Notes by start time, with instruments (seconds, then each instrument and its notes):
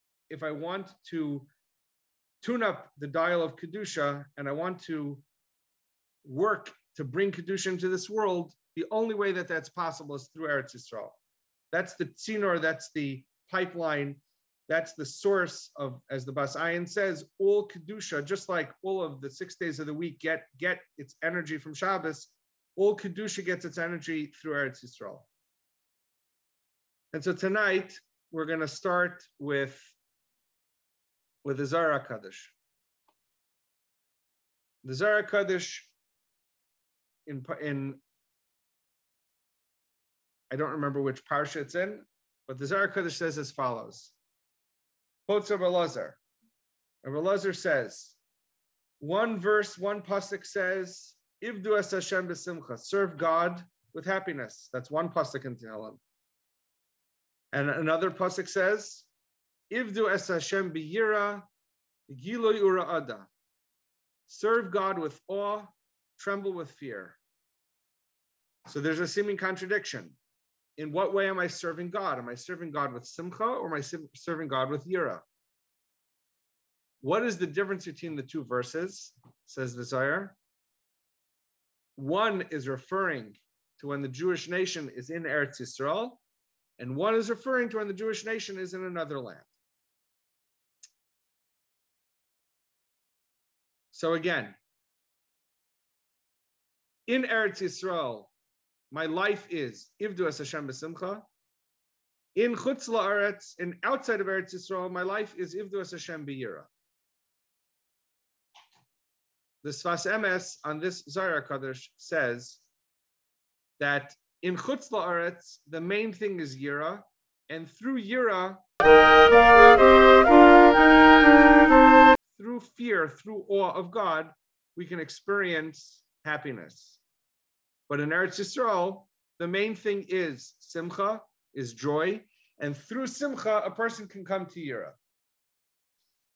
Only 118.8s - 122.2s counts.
118.80 bassoon D#3, clarinet A#4, oboe D#5, flute G5
119.29 bassoon A#3, oboe D5, flute F5
119.55 clarinet G#4
119.76 bassoon C4, clarinet G4, oboe C5, flute D#5
120.24 bassoon D4, clarinet F4, oboe A#4, flute F5
120.72 clarinet D#4, bassoon D#4, flute G5
121.21 bassoon D4
121.68 bassoon C4, oboe C5, flute A5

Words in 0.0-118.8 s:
if I want to tune up the dial of kedusha and I want to work to bring Kedusha into this world, the only way that that's possible is through Eretz Yisrael. That's the tzinor, that's the pipeline, that's the source of, as the Bas Ayin says, all Kedusha, just like all of the six days of the week get, get its energy from Shabbos, all Kedusha gets its energy through Eretz Yisrael. And so tonight, we're going to start with, with the Zohar Kadosh. The Zohar Kadosh in in I don't remember which parsha it's in, but the Zohar Kodesh says as follows. Quotes of Elazar. Elazar says, one verse, one pasuk says, "Ivdu es Hashem b'simcha," serve God with happiness. That's one pasuk in Tehillim. And another pasuk says, "Ivdu es Hashem b'yira, giloi ura ada." Serve God with awe tremble with fear. So there's a seeming contradiction. In what way am I serving God? Am I serving God with simcha or am I serving God with yira? What is the difference between the two verses? Says the Zohar. One is referring to when the Jewish nation is in Eretz Yisrael, and one is referring to when the Jewish nation is in another land. So again, in Eretz Yisrael, my life is Ivdu es Hashem b'simcha. In Chutz la'aretz, and outside of Eretz Yisrael, my life is Ivdu es Hashem b'yira. The Sfas Emes on this Zohar Kadosh says that in Chutz la'aretz, the main thing is Yira, and through Yira,